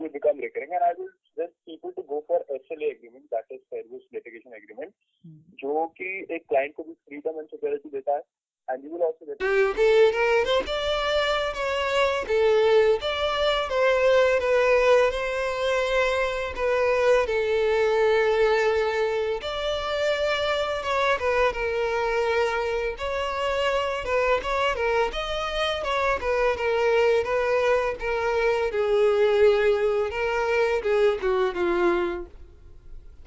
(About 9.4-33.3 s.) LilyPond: \new Staff \with { instrumentName = "violin" } { \time 4/4 \tempo 4 = 84 g'8 a'8 ais'8 c''16 d''4~ d''16 cis''4 | a'4 d''4 c''4 b'4 | c''2 b'4 a'4~ | a'2 d''2 |
cis''8 b'8 ais'2 cis''4~ | cis''8 b'8 cis''8 ais'8 dis''4 cis''8 b'8 | ais'4 b'4 ais'4 gis'4~ | gis'4 ais'4 gis'8 fis'8 f'4 | }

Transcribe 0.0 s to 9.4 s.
will become recurring and I will suggest people to go for SLA agreement that is service litigation agreement Hmm. जो कि एक client को भी freedom and security देता है and you will also get